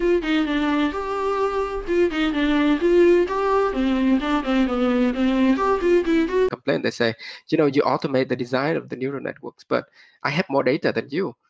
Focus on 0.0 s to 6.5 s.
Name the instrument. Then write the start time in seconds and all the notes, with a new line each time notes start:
viola
0.00 F4
0.22 D#4
0.45 D4
0.92 G4
1.87 F4
2.10 D#4
2.32 D4
2.80 F4
3.28 G4
3.72 C4
4.20 D4
4.43 C4
4.67 B3
5.14 C4
5.56 G4
5.81 F4
6.05 E4
6.28 F#4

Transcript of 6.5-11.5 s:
complained. They say, you know, you automate the design of the neural networks, but I have more data than you,